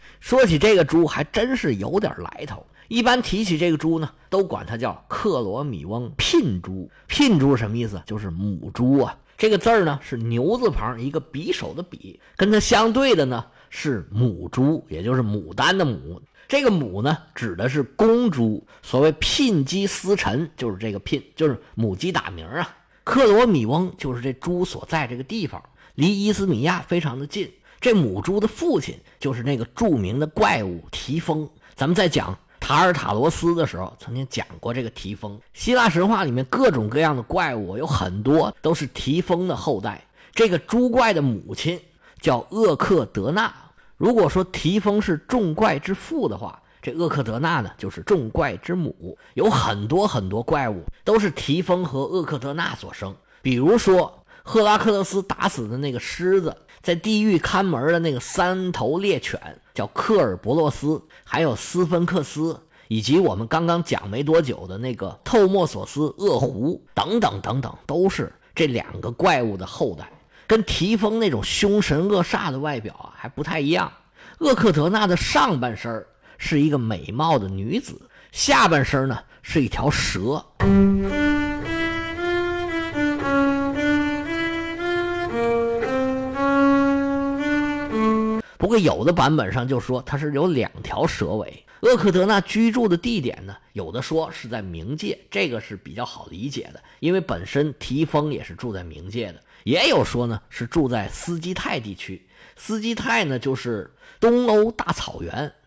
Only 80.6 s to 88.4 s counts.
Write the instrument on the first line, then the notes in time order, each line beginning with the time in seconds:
double bass
80.60 G3
81.09 D4
81.65 E4
82.16 F4
82.68 E4
82.93 D4
83.22 C#4
83.74 D4
84.25 E4
84.77 F4
85.30 A#3
85.84 C4
86.33 C#4
87.38 D4
87.90 A3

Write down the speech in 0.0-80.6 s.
说起这个猪，还真是有点来头。一般提起这个猪呢，都管它叫克罗米翁聘猪。聘猪什么意思？就是母猪啊。这个字儿呢是牛字旁一个匕首的匕，跟它相对的呢是母猪，也就是牡丹的母。这个母呢指的是公猪。所谓聘鸡司晨，就是这个聘，就是母鸡打鸣啊。克罗米翁就是这猪所在这个地方。离伊斯米亚非常的近，这母猪的父亲就是那个著名的怪物提丰。咱们在讲塔尔塔罗斯的时候，曾经讲过这个提丰。希腊神话里面各种各样的怪物有很多都是提丰的后代。这个猪怪的母亲叫厄克德纳。如果说提丰是众怪之父的话，这厄克德纳呢就是众怪之母。有很多很多怪物都是提丰和厄克德纳所生，比如说。赫拉克勒斯打死的那个狮子，在地狱看门的那个三头猎犬叫克尔伯洛斯，还有斯芬克斯，以及我们刚刚讲没多久的那个透莫索斯恶狐等等等等，都是这两个怪物的后代。跟提丰那种凶神恶煞的外表啊还不太一样。厄克德纳的上半身是一个美貌的女子，下半身呢是一条蛇。